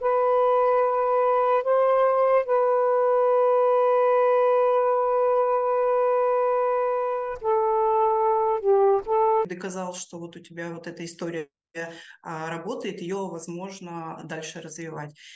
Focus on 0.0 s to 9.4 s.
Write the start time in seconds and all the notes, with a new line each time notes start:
0.00 B4
1.63 C5
2.45 B4
7.41 A4
8.60 G4
9.05 A4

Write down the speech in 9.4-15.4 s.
доказал, что вот у тебя вот эта история а, работает, ее возможно дальше развивать.